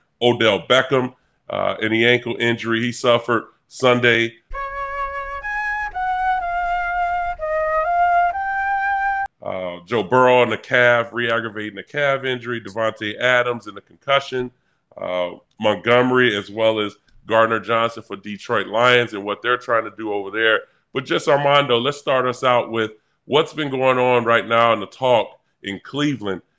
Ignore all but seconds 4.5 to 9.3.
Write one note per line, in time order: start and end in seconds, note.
4.53 5.41 C#5
5.41 5.89 G#5
5.93 6.40 F#5
6.40 7.35 F5
7.38 7.84 D#5
7.84 8.32 F5
8.32 9.26 G5